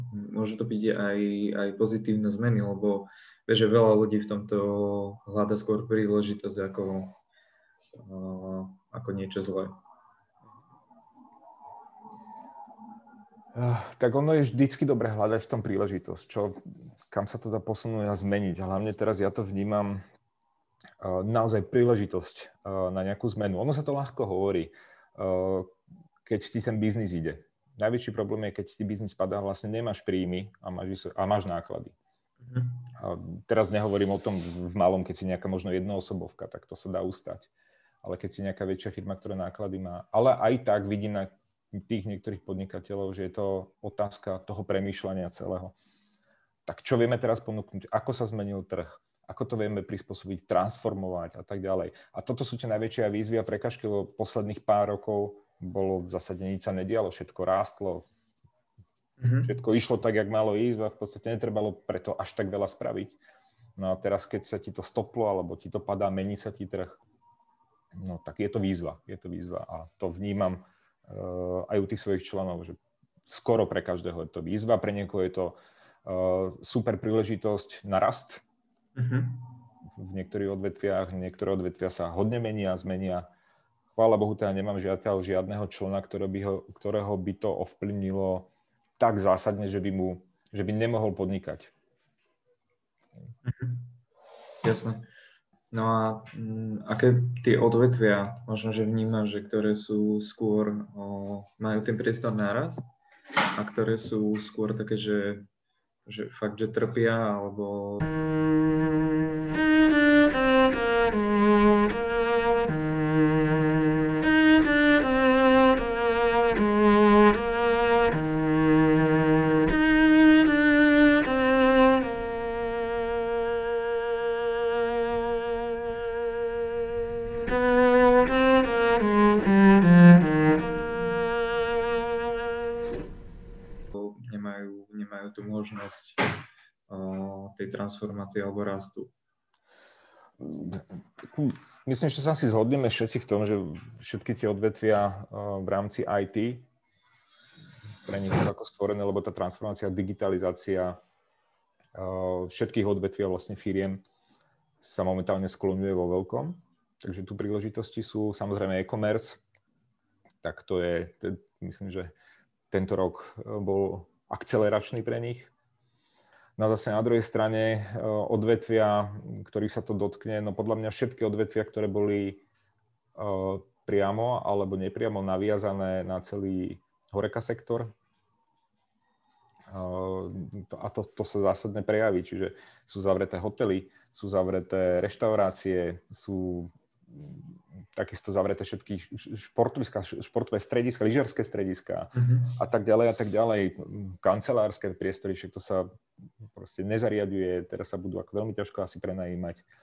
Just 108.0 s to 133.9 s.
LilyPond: \new Staff \with { instrumentName = "cello" } { \time 4/4 \tempo 4 = 77 dis2 dis'8 d'8 c'8 ais8 | gis4 ais4 dis2 | dis'8 d'8 c'4 ais4 gis4 | ais4 dis2 dis'4 |
d'4 c'4 ais2~ | ais1~ | ais4 b4 c'8 ais8 gis8 g8 | f8 dis8 ais2. | }